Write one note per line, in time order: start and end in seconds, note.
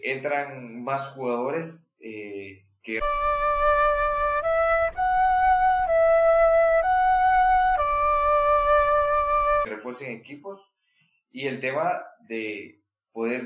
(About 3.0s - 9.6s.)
3.00 4.42 D5
4.42 4.90 E5
4.95 5.86 F#5
5.86 6.81 E5
6.82 7.77 F#5
7.77 9.65 D5